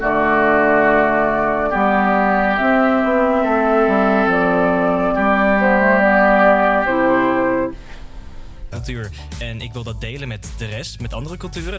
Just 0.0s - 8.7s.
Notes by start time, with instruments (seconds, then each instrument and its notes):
0.00 bassoon D3, clarinet A3, oboe F#4, flute D5
1.69 bassoon G3, clarinet B3, oboe G4
2.56 clarinet C4, bassoon C4, flute E5
3.03 bassoon B3
3.43 bassoon A3, oboe A4
3.87 bassoon G3
4.26 bassoon F3, flute D5
5.14 bassoon G3, oboe G4
5.57 clarinet B3, flute C5
5.79 clarinet A3
5.99 clarinet B3, flute D5
6.85 bassoon C3, clarinet E4, flute C5